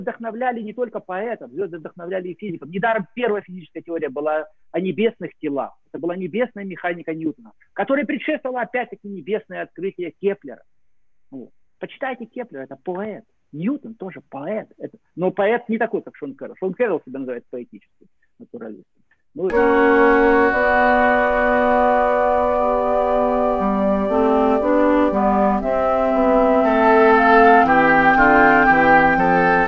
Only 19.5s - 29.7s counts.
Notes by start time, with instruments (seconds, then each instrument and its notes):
19.50 bassoon A#3, clarinet C#4, oboe F#4, flute C#5
20.51 bassoon B3, clarinet B3, flute D5
22.58 oboe G4
23.59 bassoon G3
24.09 bassoon A3, clarinet C4
24.60 bassoon B3, clarinet D4
25.11 bassoon G3, clarinet B3
25.60 clarinet C4, bassoon C4, flute E5
26.13 bassoon B3
26.63 bassoon A3, oboe A4
27.16 flute F5
27.63 bassoon E3, oboe G4, flute G5
28.15 bassoon D3, oboe F4
28.65 bassoon E3, oboe G4
29.16 bassoon F3, oboe A4